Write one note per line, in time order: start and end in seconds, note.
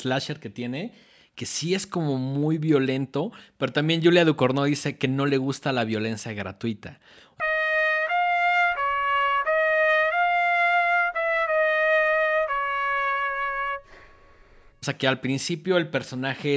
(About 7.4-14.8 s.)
7.40 8.07 D#5
8.08 8.75 F5
8.76 9.43 C#5
9.45 10.11 D#5
10.11 11.12 F5
11.14 11.47 E5
11.47 12.47 D#5
12.47 13.82 C#5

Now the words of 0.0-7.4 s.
slasher que tiene que sí es como muy violento, pero también Julia Ducournau dice que no le gusta la violencia gratuita. O